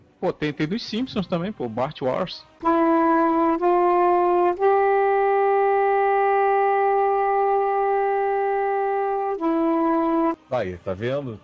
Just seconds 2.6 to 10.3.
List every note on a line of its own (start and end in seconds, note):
2.62 3.57 E4
3.57 4.54 F4
4.56 9.37 G4
9.37 10.33 E4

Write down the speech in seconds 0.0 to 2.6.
Pô, tem, tem dos Simpsons também, pô, Bart Wars.